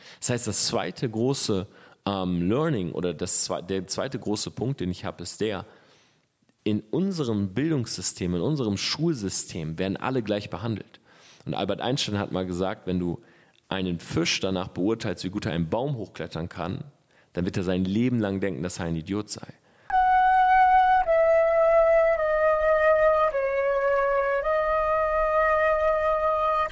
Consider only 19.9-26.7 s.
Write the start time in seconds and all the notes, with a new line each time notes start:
19.90 F#5
21.05 E5
22.17 D#5
23.31 C#5
24.42 D#5